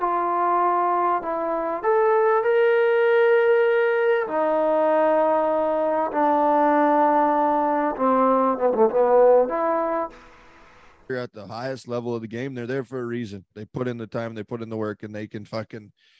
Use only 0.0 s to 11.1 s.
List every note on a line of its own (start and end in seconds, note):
0.00 1.22 F4
1.22 1.83 E4
1.83 2.43 A4
2.43 4.27 A#4
4.27 6.11 D#4
6.11 7.95 D4
7.96 8.57 C4
8.57 8.73 B3
8.74 8.89 A3
8.90 9.48 B3
9.48 10.09 E4